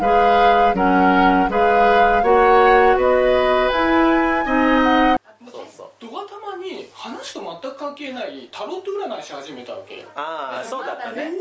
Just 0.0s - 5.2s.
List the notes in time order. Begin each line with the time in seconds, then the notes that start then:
0.00 G#3 G#4 B4 F5
0.73 F#3 C#4 A#4 F#5
1.48 G#3 G#4 B4 F5
2.22 A#3 F#4 C#5 F#5
2.96 B3 B4 D#5
3.68 E4 G#5
4.45 C4 D#4 D#5
4.82 F#5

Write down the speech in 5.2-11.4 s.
そうそうドガタマに話と全く関係ないタロット占いし始めたわけああそうだったね。